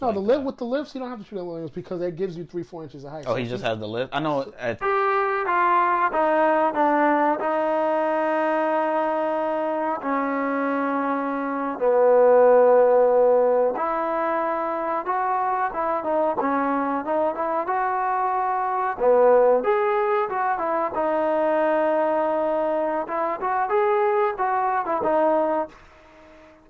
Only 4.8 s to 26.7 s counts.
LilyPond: \new Staff \with { instrumentName = "trombone" } { \time 4/4 \tempo 4 = 92 g'4 f'4 dis'4 d'4 | dis'1 | cis'2~ cis'8. b4~ b16~ | b4.~ b16 e'2 fis'16~ |
fis'8. e'8 dis'8 cis'4 dis'8 e'8 fis'16~ | fis'4.~ fis'16 b4 gis'4 fis'16~ | fis'16 e'8 dis'2.~ dis'16 | e'8 fis'8 gis'4 fis'8. e'16 dis'4 | }